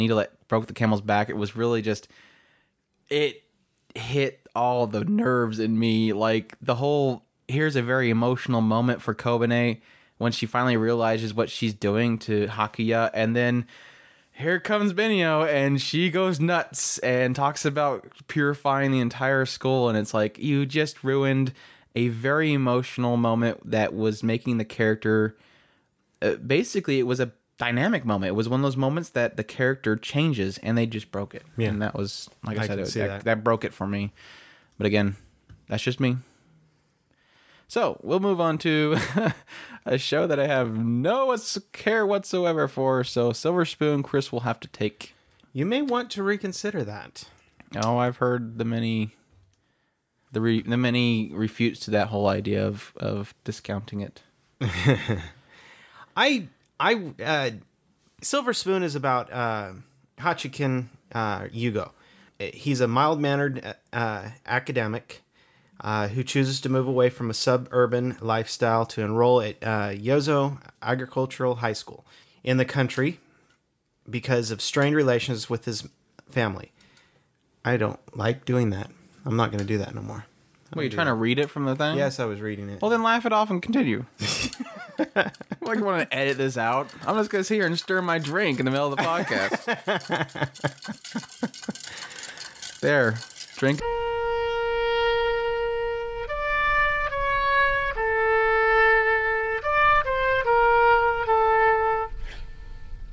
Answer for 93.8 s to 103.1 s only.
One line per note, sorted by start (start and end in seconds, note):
93.80 96.28 A#4
96.28 97.10 D5
97.10 97.93 C#5
97.95 99.62 A4
99.62 100.04 D5
100.04 100.44 C5
100.44 101.26 A#4
101.26 102.10 A4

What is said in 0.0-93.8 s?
needle that broke the camel's back. It was really just it hit all the nerves in me. Like the whole here's a very emotional moment for Kobeni when she finally realizes what she's doing to Hakuya, and then here comes Benio, and she goes nuts and talks about purifying the entire school, and it's like you just ruined a very emotional moment that was making the character. Uh, basically, it was a dynamic moment. It was one of those moments that the character changes, and they just broke it. Yeah. and that was like I, I said, it, that, that. that broke it for me. But again, that's just me. So we'll move on to a show that I have no care whatsoever for. So Silver Spoon, Chris will have to take. You may want to reconsider that. Oh, I've heard the many, the re, the many refutes to that whole idea of of discounting it. I I uh, Silver Spoon is about uh, Hachiken uh, Yugo. He's a mild mannered uh, academic uh, who chooses to move away from a suburban lifestyle to enroll at uh, Yozo Agricultural High School in the country because of strained relations with his family. I don't like doing that. I'm not going to do that no more. Were you trying to read it from the thing? Yes, I was reading it. Well, then laugh it off and continue. like you want to edit this out? I'm just gonna sit here and stir my drink in the middle of the podcast. there, drink